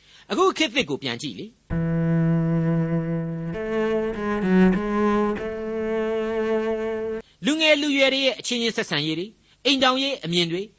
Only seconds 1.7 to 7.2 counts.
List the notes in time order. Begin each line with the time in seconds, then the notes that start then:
1.70 E3
3.53 A3
4.14 G#3
4.42 F#3
4.74 G#3
5.38 A3